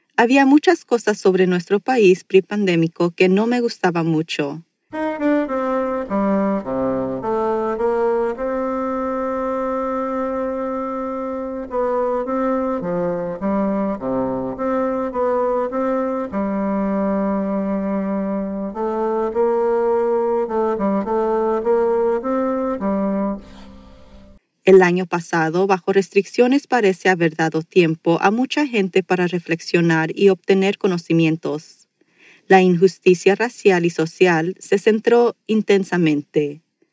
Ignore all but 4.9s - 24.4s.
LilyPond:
\new Staff \with { instrumentName = "bassoon" } { \time 4/4 \tempo 4 = 104 dis'8 d'8 c'4 g4 c4 | a4 ais4 c'2~ | c'2.~ c'8. b16~ | b8. c'4 f4 g4 c16~ |
c8. c'4 b4 c'4 g16~ | g1 | a4 ais2 a8 g8 | a4 ais4 c'4 g4 | }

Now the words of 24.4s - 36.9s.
El año pasado, bajo restricciones, parece haber dado tiempo a mucha gente para reflexionar y obtener conocimientos. La injusticia racial y social se centró intensamente.